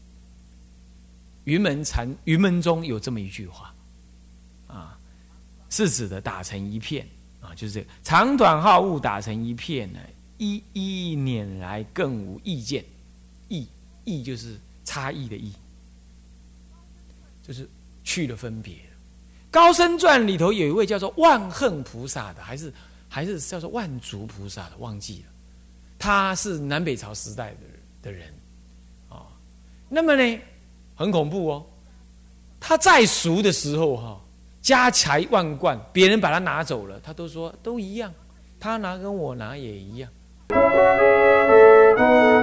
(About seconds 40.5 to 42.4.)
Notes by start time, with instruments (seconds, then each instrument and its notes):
40.50 tuba C#4, trombone E4, horn C#5, trumpet E5
40.76 trombone F#4
40.97 trombone G#4
41.47 tuba A3, trombone A4
41.96 tuba B3, trombone D#4, horn B4, trumpet F#5
42.19 horn A4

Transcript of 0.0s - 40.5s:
云门禅云门中有这么一句话，啊，是指的打成一片啊，就是这个长短好恶打成一片呢，一一年来更无意见，异异就是差异的异，就是去了分别。高僧传里头有一位叫做万恨菩萨的，还是还是叫做万足菩萨的，忘记了，他是南北朝时代的的人啊，那么呢？很恐怖哦！他在俗的时候，哈，家财万贯，别人把他拿走了，他都说都一样，他拿跟我拿也一样。